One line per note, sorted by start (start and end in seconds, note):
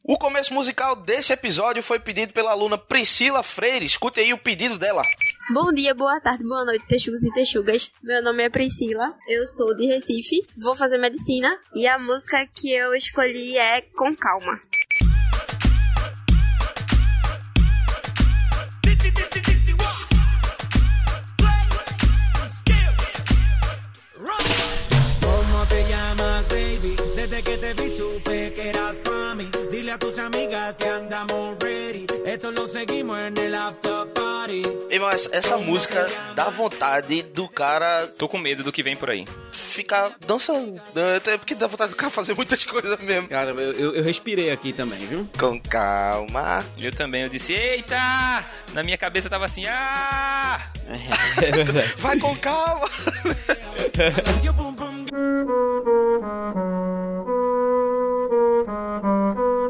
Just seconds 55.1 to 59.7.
55.10 55.45 C#4
55.45 55.81 B3
55.84 56.19 A#3
56.20 56.53 G#3
56.53 57.24 F#3
57.24 58.28 B3
58.28 58.64 A#3
58.66 59.01 G#3
59.01 59.34 G3
59.34 59.69 B3